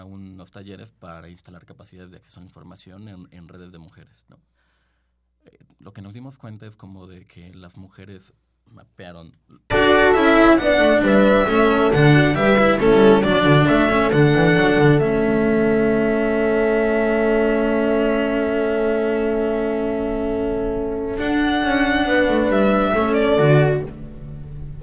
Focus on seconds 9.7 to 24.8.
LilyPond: <<
  \new Staff \with { instrumentName = "violin" } { \time 4/4 \tempo 4 = 136 d''4 e''4 fis''4 e''4~ | e''4 fis''4 e''4 a'4 | d''4 e''4 fis''2 | e''1~ |
e''1~ | e''1~ | e''2 fis''2~ | fis''4 e''4. d''4. | }
  \new Staff \with { instrumentName = "horn" } { \time 4/4 a'2 d''4 b'4 | a'4. fis'8 b'4 e'4 | fis'4 a'2.~ | a'1~ |
a'1~ | a'1~ | a'1 | b'2 a'2 | }
  \new Staff \with { instrumentName = "cello" } { \time 4/4 fis'4 e'4 d'2 | cis'4 d'4 g'8 e'8 cis'4 | d'4. cis'8 d'2 | cis'1~ |
cis'1~ | cis'1~ | cis'2 d'2~ | d'2 cis'4 fis'4 | }
  \new Staff \with { instrumentName = "double bass" } { \time 4/4 d'4 cis'4 b8 a8 g4 | a4 d4 g4 a16 g8. | fis8 d8 a4 d8 e8 fis8 d8 | a1~ |
a1~ | a1~ | a2 d'4 cis'4 | b8 a8 g4 a4 d4 | }
>>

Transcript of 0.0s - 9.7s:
unos talleres para instalar capacidades de acceso a la información en, redes de mujeres, ¿no? Eh, lo que nos dimos cuenta es como de que las mujeres mapearon